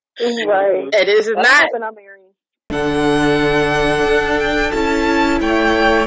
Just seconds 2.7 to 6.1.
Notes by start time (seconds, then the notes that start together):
2.70 D3 D4 A4 F#5
4.04 D4
4.39 G5
4.71 C#4 E4 A5
5.40 A3 C#5 G5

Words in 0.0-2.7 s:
right. It is not I'm marrying.